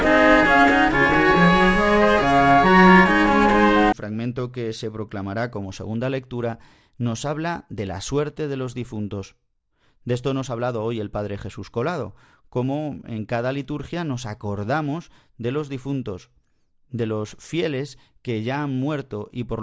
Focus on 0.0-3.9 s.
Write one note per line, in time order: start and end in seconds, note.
0.00 0.45 C4
0.00 0.45 D#4
0.00 0.91 G#4
0.00 0.43 D#5
0.45 0.88 C#4
0.45 0.67 C#4
0.45 0.68 F5
0.68 0.91 D#4
0.68 0.90 F#5
0.90 1.09 C#3
0.90 1.12 F4
0.90 2.00 C#5
0.90 1.78 G#5
1.09 1.31 D#3
1.09 1.35 F#4
1.35 1.52 F3
1.35 2.66 G#4
1.52 1.74 F#3
1.74 2.18 G#3
1.74 2.21 D#5
2.00 2.20 C5
2.20 2.62 C#3
2.20 3.48 C#5
2.20 2.63 F5
2.62 3.05 F#3
2.62 2.86 F#4
2.62 3.05 A#5
2.86 3.06 F4
3.05 3.92 G#3
3.05 3.28 D#4
3.05 3.70 G#5
3.28 3.49 C#4
3.48 3.92 D#4
3.48 3.91 C5
3.73 3.92 F#5